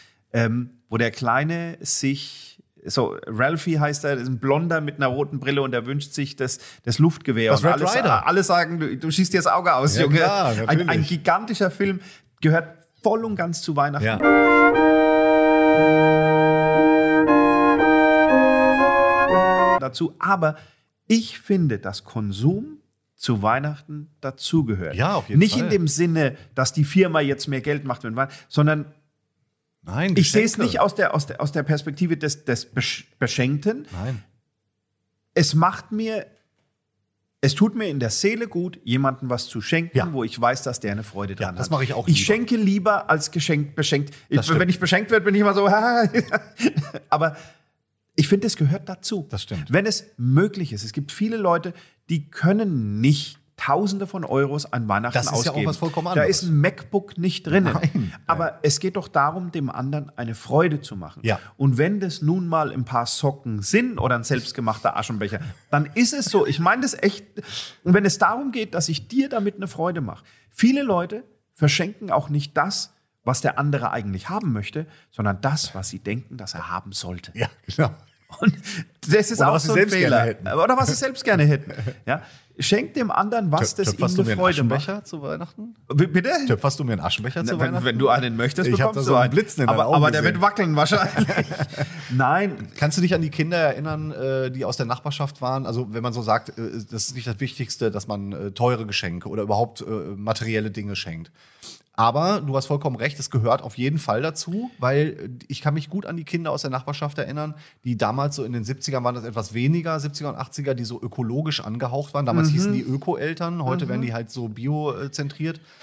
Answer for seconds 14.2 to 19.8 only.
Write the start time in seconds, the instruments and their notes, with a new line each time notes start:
14.20 tuba D4, trombone G4, horn A#4, trumpet F5
14.45 trombone F4
14.72 trombone D#4, tuba D#4, trumpet G5
15.74 tuba D#3
16.74 tuba D#4
17.26 tuba D4, trombone F4, trumpet G#5
17.77 tuba D#4, trombone D#4, trumpet G5
18.27 tuba C4, horn C5, trumpet G#5
18.77 tuba C#4, trombone F4, horn C#5
19.27 tuba F#3, trombone F#4, trumpet A#5
19.57 trombone F4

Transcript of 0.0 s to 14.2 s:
ähm, wo der Kleine sich so, Ralphie heißt er, ist ein Blonder mit einer roten Brille und er wünscht sich das, das Luftgewehr. Das und Red alle, Rider. alle sagen, du, du schießt dir das Auge aus, Ja, Junge. klar, ein, ein gigantischer Film, gehört voll und ganz zu Weihnachten Ja.